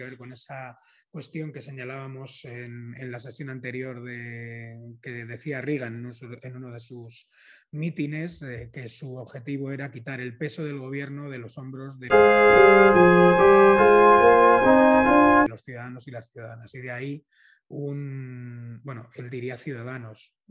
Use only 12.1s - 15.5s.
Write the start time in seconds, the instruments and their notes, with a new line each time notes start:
12.10 tuba G#3, trombone G#4, horn C5, trumpet F5
12.54 tuba G3
12.94 tuba F3, trumpet G#5
13.38 tuba G3, trombone G4
13.77 tuba G#3, trombone F4
14.20 tuba A#3
14.64 tuba C4, trombone D#4
15.04 tuba D4, trombone F4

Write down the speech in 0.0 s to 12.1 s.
ver con esa cuestión que señalábamos en, la sesión anterior de, que decía Reagan en uno de sus mítines, eh, que su objetivo era quitar el peso del gobierno de los hombros de